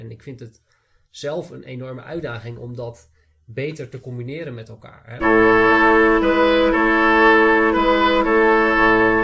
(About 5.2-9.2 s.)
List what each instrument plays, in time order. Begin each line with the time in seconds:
5.20 bassoon A2, clarinet E4, oboe A4, flute C#5
5.69 bassoon A3
6.21 bassoon G#3, oboe B4, flute B4
6.71 bassoon A3, oboe A4, flute C#5
7.72 bassoon G#3, flute B4, oboe B4
8.23 bassoon A3, oboe A4, flute C#5
8.76 bassoon A2